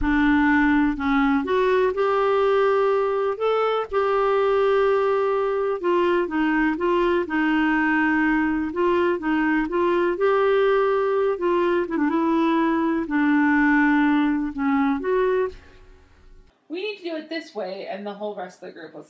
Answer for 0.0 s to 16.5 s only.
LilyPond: \new Staff \with { instrumentName = "clarinet" } { \time 4/4 \tempo 4 = 124 d'2 cis'4 fis'4 | g'2. a'4 | g'1 | f'4 dis'4 f'4 dis'4~ |
dis'2 f'4 dis'4 | f'4 g'2~ g'8 f'8~ | f'8 e'16 d'16 e'2 d'4~ | d'2 cis'4 fis'4 | }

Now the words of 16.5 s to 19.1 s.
we need to do it this way, and the whole rest of the group was